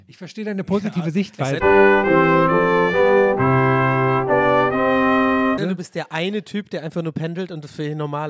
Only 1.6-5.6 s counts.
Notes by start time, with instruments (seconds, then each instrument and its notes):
1.60 tuba G3, trombone D4, horn G4, trumpet B4
2.03 tuba E3, trombone C4, trumpet C5
2.48 tuba F3, horn A4, trumpet D5
2.91 tuba G3, trombone B3, horn G4
3.37 tuba C3, trombone E4, trumpet C5
4.26 tuba B3, trombone D4, trumpet D5
4.70 tuba C4, trombone C4, trumpet D#5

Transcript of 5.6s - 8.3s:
denn, du bist der eine Typ, der einfach nur pendelt und das für ihn normal